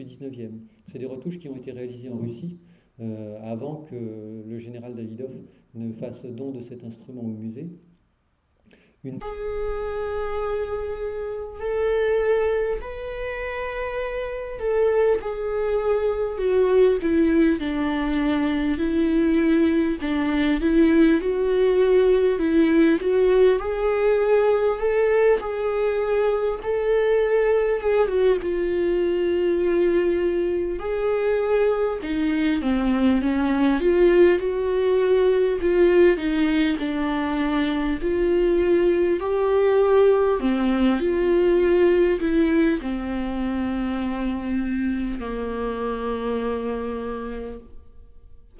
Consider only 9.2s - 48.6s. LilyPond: \new Staff \with { instrumentName = "viola" } { \time 4/4 \tempo 4 = 50 gis'2 a'4 b'4~ | b'8 a'8 gis'4 fis'8 e'8 d'4 | e'4 d'8 e'8 fis'4 e'8 fis'8 | gis'4 a'8 gis'4 a'4 gis'16 fis'16 |
f'2 gis'4 dis'8 c'8 | cis'8 f'8 fis'4 f'8 dis'8 d'4 | f'4 g'4 c'8 f'4 e'8 | c'2 ais2 | }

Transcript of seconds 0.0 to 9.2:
19e. C'est des retouches qui ont été réalisées en Russie euh, avant que le général Davidov ne fasse don de cet instrument au musée. Une